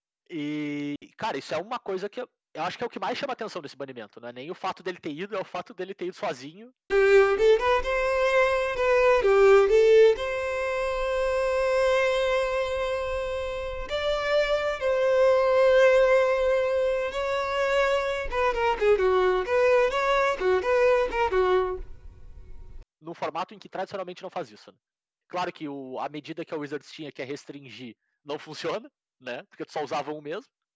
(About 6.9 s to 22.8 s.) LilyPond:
\new Staff \with { instrumentName = "violin" } { \time 4/4 \tempo 4 = 129 g'4 a'8 b'8 c''2 | b'4 g'4 a'4 c''4~ | c''1~ | c''2. d''4~ |
d''4 c''2.~ | c''2 cis''2~ | cis''8 b'8 ais'8 gis'8 fis'4 b'4 | cis''4 fis'8 b'4 ais'8 fis'4 | }